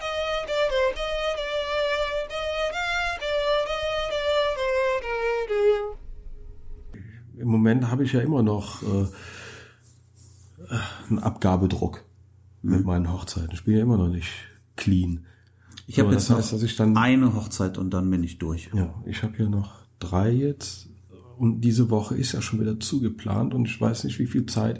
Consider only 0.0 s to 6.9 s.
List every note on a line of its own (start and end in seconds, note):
0.00 0.45 D#5
0.47 0.70 D5
0.70 0.92 C5
0.96 1.36 D#5
1.36 2.27 D5
2.30 2.72 D#5
2.72 3.17 F5
3.20 3.66 D5
3.66 4.10 D#5
4.10 4.55 D5
4.55 5.01 C5
5.01 5.47 A#4
5.47 5.93 G#4